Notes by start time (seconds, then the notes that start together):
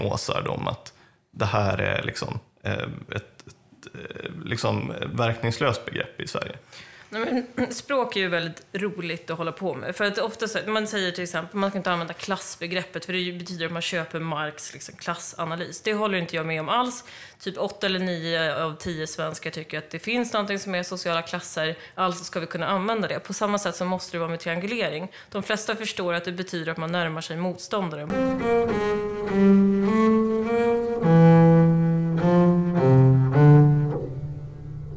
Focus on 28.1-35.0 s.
28.10 C4
28.40 A#3
28.71 G#3
29.30 G3
29.87 A3
30.45 A#3
31.03 E3
32.20 F3
32.78 C3
33.34 D3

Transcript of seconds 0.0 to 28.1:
Åsa om att det här är liksom ett, ett, ett liksom verkningslöst begrepp i Sverige? Nej, men, språk är ju väldigt roligt att hålla på med. För att ofta så, man säger till exempel, man ska inte använda klassbegreppet, för det betyder att man köper Marx liksom, klassanalys. Det håller inte jag med om alls. Typ åtta eller nio av tio svenskar tycker att det finns någonting som är sociala klasser, alltså ska vi kunna använda det. På samma sätt så måste det vara med triangulering. De flesta förstår att det betyder att man närmar sig motståndaren